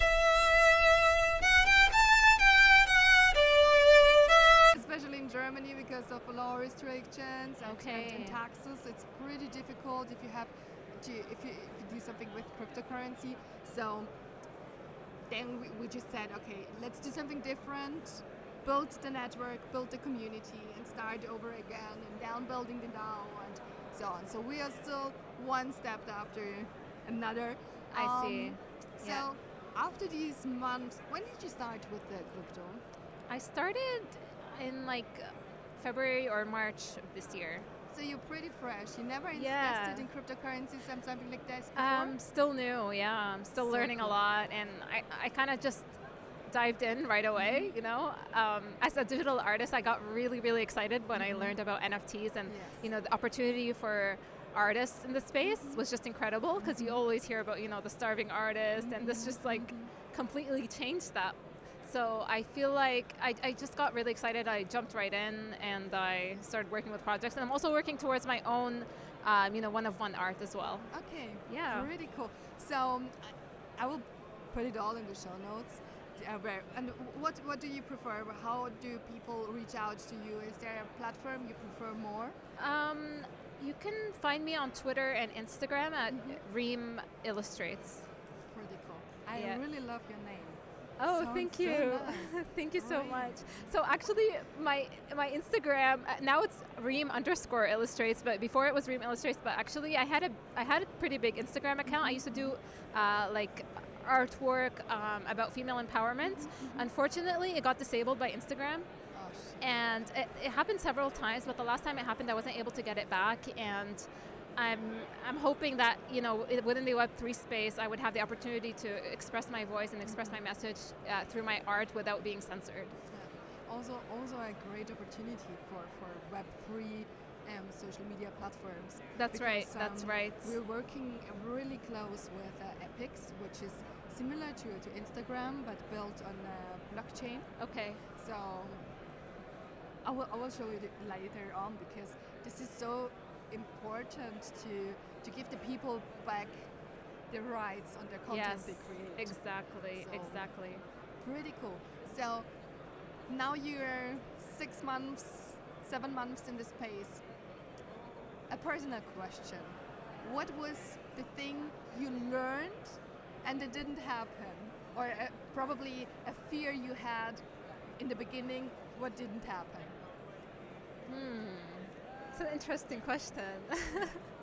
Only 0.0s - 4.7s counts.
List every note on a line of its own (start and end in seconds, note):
0.00 1.41 E5
1.41 1.65 F#5
1.65 1.89 G5
1.92 2.38 A5
2.38 2.86 G5
2.86 3.34 F#5
3.35 4.28 D5
4.28 4.74 E5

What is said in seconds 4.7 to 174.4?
Especially in Germany because of law restrictions and, and- and taxes. It's pretty difficult if you have to if you, if you do something with cryptocurrency. So then we, we just said, okay, let's do something different. Build the network, build the community, and start over again, and down building the DAO. And so on. So we are still one step after another. I Um, see. So Yeah. After these months, when did you start with the crypto? I started in like February or March of this year. So you're pretty fresh. You never Yeah. invested in cryptocurrencies and something like this before? Um, still new, yeah. I'm still So learning cool. a lot, and I, I kind of just dived in right away. You know, um, as a digital artist, I got really, really excited when I learned about NFTs and Yes. you know the opportunity for artists in the space was just incredible because you always hear about you know the starving artist, and this just like completely changed that. So I feel like I, I just got really excited. I jumped right in and I started working with projects, and I'm also working towards my own, um, you know, one of one art as well. Okay. Yeah. Pretty cool. So um, I I will put it all in the show notes. Uh, where, and what what do you prefer? How do people reach out to you? Is there a platform you prefer more? Um, you can find me on Twitter and Instagram at Reem Illustrates. Pretty cool. I Yeah. really love your name. Oh, Sounds thank so you, nice. thank you so Right. much. So actually, my my Instagram uh, now it's Reem underscore Illustrates, but before it was Reem Illustrates. But actually, I had a I had a pretty big Instagram account. I used to do uh, like artwork um, about female empowerment. Unfortunately, it got disabled by Instagram. And it, it happened several times but the last time it happened i wasn't able to get it back and i'm i'm hoping that you know within the web3 space i would have the opportunity to express my voice and express my message uh, through my art without being censored Yeah. Also, also a great opportunity for for Web three um, social media platforms. That's right, because, that's um, right. We're working really close with uh, Epix, which is similar to, to Instagram but built on uh, blockchain. okay So I will, I will show you later on because this is so important to to give the people back the rights on their content yes they create. exactly So- exactly Pretty cool. So now you're six months, seven months in the space. A personal question. What was the thing you learned and it didn't happen? Or uh, probably a fear you had in the beginning, what didn't happen? Hmm. It's an interesting question.